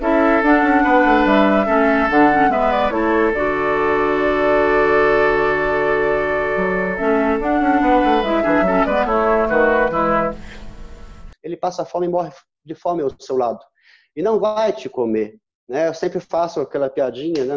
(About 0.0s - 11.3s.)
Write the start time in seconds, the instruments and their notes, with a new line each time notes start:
0.00 bassoon C#4, clarinet E4, oboe A4, flute E5
0.42 bassoon D4, clarinet D4, flute F#5
0.62 bassoon C#4
0.83 bassoon B3, oboe B4
1.05 bassoon A3
1.25 bassoon G3, flute E5
1.66 bassoon A3, clarinet C#4, oboe A4
2.09 bassoon D3, clarinet D4, flute F#5
2.31 clarinet C#4
2.48 bassoon G#3, clarinet B3, oboe B4, flute E5
2.71 flute D5
2.90 bassoon A3, clarinet E4, flute C#5
2.96 oboe A4
3.33 bassoon D3, clarinet F#4, flute D5
6.56 bassoon F#3
6.96 bassoon A3, clarinet C#4, flute E5
7.39 bassoon D4, clarinet D4, flute F#5
7.60 bassoon C#4
7.81 bassoon B3, oboe B4
8.04 bassoon A3
8.22 bassoon G#3, clarinet E4, flute E5
8.42 bassoon E3, clarinet D4, oboe G#4
8.61 bassoon F#3, clarinet C#4, oboe A4
8.84 bassoon G#3, clarinet B3, oboe B4, flute D5
9.05 bassoon A3, clarinet A3, oboe E4, flute C#5
9.48 bassoon D#3, oboe F#4, flute B4
9.90 bassoon E3, clarinet G#3, oboe E4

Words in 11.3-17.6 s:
Ele passa fome e morre de fome ao seu lado. E não vai te comer. Né? Eu sempre faço aquela piadinha, né?